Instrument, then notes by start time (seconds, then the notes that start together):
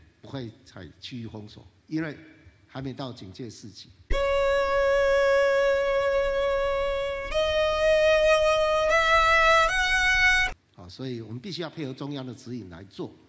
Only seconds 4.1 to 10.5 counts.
violin
4.12 C#5
7.31 D#5
8.90 E5
9.68 F#5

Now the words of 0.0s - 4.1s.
不会采区域封锁，因为还没到警戒四级，